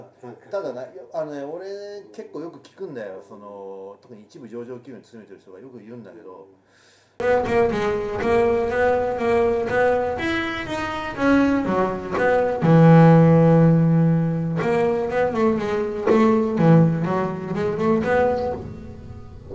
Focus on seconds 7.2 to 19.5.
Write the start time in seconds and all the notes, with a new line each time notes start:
7.20 B3
7.46 A#3
7.71 G#3
8.21 A#3
8.70 B3
9.18 A#3
9.68 B3
10.18 E4
10.66 D#4
11.16 C#4
11.65 F#3
12.17 B3
12.62 E3
14.62 A#3
15.10 B3
15.34 A3
15.58 G#3
16.09 A3
16.58 E3
17.05 F#3
17.54 G#3
17.78 A3
18.04 B3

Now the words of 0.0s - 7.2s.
さ、あただなあのね俺結構よく聞くんだよ。その特に一部上場企業に勤めてる人がよく言うんだけど